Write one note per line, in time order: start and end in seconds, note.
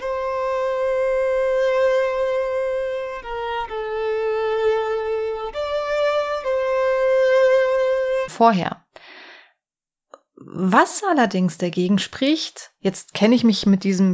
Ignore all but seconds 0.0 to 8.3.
0.00 3.22 C5
3.22 3.68 A#4
3.68 5.53 A4
5.53 6.44 D5
6.44 8.28 C5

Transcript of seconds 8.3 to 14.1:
vorher. Was allerdings dagegen spricht, jetzt kenne ich mich mit diesem